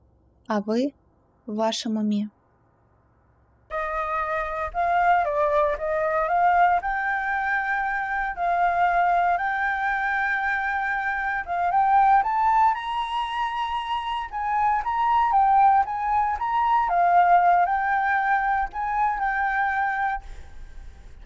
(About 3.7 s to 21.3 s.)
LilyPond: \new Staff \with { instrumentName = "flute" } { \time 4/4 \tempo 4 = 116 dis''2 f''4 d''4 | dis''4 f''4 g''2~ | g''4 f''2 g''4~ | g''2. f''8 g''8~ |
g''8 a''4 ais''2~ ais''8~ | ais''8 gis''4 ais''4 g''4 gis''8~ | gis''8 ais''4 f''4. g''4~ | g''4 gis''4 g''2 | }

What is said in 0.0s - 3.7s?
а вы в вашем уме.